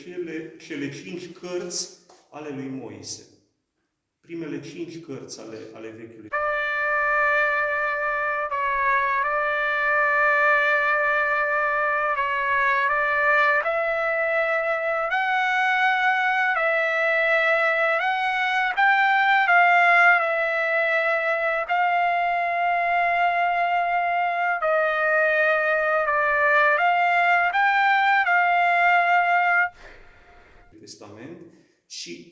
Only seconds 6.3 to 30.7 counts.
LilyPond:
\new Staff \with { instrumentName = "trumpet" } { \time 4/4 \tempo 4 = 82 d''2. cis''4 | d''1 | cis''4 d''4 e''2 | fis''2 e''2 |
fis''4 g''4 f''4 e''4~ | e''4 f''2.~ | f''4 dis''2 d''4 | f''4 g''4 f''2 | }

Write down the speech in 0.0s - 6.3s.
cele, cele cinci cărți ale lui Moise. Primele cinci cărți ale, ale Vechiului